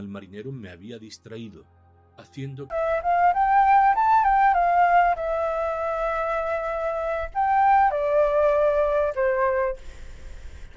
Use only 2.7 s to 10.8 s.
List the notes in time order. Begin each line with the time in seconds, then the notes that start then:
2.70 E5
3.02 F5
3.33 G5
3.95 A5
4.24 G5
4.54 F5
5.15 E5
7.34 G5
7.90 D5
9.15 C5